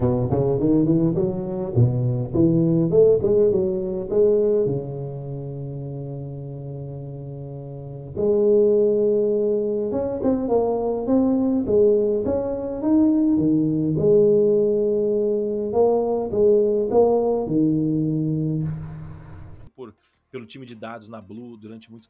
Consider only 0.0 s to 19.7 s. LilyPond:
\new Staff \with { instrumentName = "tuba" } { \time 4/4 \tempo 4 = 103 b,8 cis8 dis8 e8 fis4 b,4 | e4 a8 gis8 fis4 gis4 | cis1~ | cis2 gis2~ |
gis4 cis'8 c'8 ais4 c'4 | gis4 cis'4 dis'4 dis4 | gis2. ais4 | gis4 ais4 dis2 | }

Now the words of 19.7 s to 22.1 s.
por, pelo time de dados na Blue durante muito